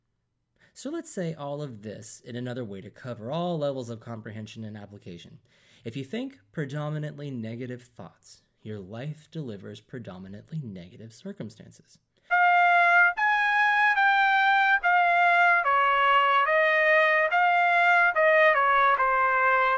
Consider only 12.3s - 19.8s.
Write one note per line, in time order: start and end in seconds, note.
12.30 13.13 F5
13.16 13.95 G#5
13.95 14.78 G5
14.82 15.64 F5
15.64 16.45 C#5
16.45 17.28 D#5
17.30 18.14 F5
18.15 18.54 D#5
18.54 18.96 C#5
18.97 19.77 C5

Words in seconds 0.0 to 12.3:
So let's say all of this in another way to cover all levels of comprehension and application. If you think predominantly negative thoughts, your life delivers predominantly negative circumstances,